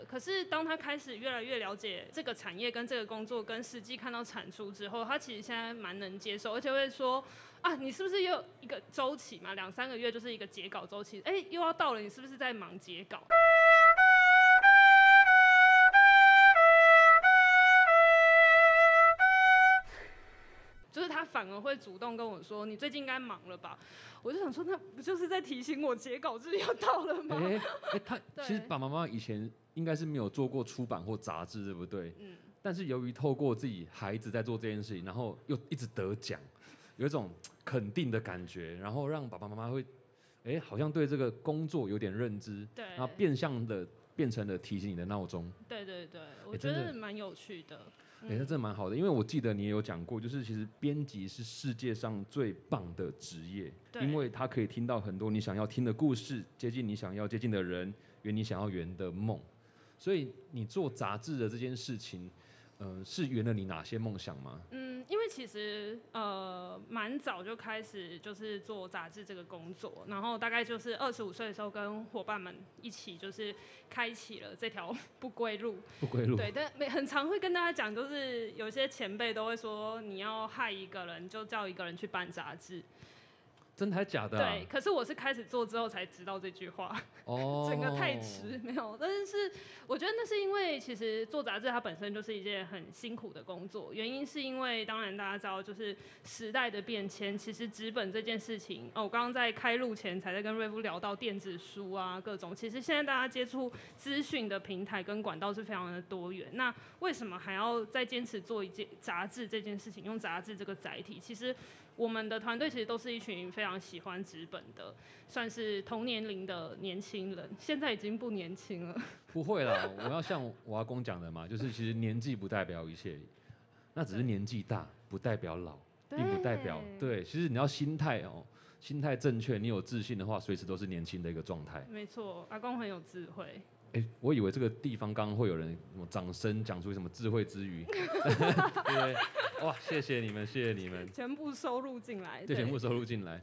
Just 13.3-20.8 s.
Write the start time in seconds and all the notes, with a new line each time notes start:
13.30 E5
13.96 F#5
14.62 G5
15.25 F#5
15.92 G5
16.55 E5
17.22 F#5
17.86 E5
19.18 F#5